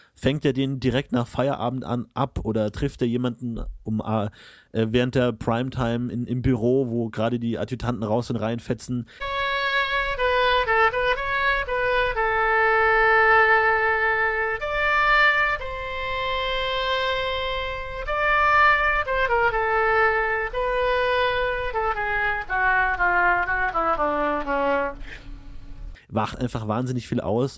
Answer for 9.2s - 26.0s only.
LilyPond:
\new Staff \with { instrumentName = "oboe" } { \time 4/4 \tempo 4 = 122 cis''2 b'4 a'8 b'8 | cis''4 b'4 a'2~ | a'2. d''4~ | d''4 c''2.~ |
c''2 d''2 | c''8 ais'8 a'2 b'4~ | b'4. a'8 gis'4 fis'4 | f'4 fis'8 e'8 d'4 cis'4 | }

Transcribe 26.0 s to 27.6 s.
macht einfach wahnsinnig viel aus.